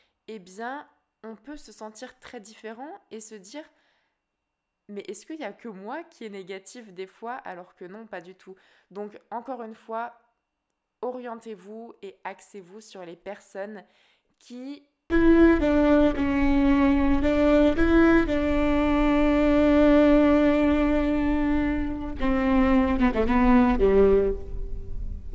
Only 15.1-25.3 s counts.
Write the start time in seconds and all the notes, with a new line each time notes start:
15.10 E4
15.60 D4
16.16 C#4
17.22 D4
17.76 E4
18.27 D4
22.19 C4
22.99 B3
23.14 A3
23.26 B3
23.79 G3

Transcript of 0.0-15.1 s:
eh bien, on peut se sentir très différent et se dire mais est-ce qu'il n'y a que moi qui est négatif des fois alors que non, pas du tout. Donc encore une fois, orientez-vous et axez-vous sur les personnes qui